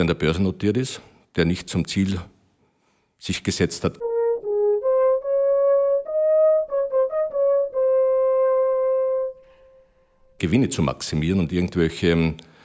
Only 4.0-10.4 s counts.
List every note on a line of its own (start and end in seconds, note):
4.00 4.41 A#4
4.43 4.81 G#4
4.81 5.21 C5
5.21 6.04 C#5
6.05 6.67 D#5
6.68 6.89 C#5
6.90 7.09 C5
7.09 7.30 D#5
7.30 7.72 C#5
7.72 9.38 C5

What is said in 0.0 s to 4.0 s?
an der Börse notiert ist, der nicht zum Ziel sich gesetzt hat,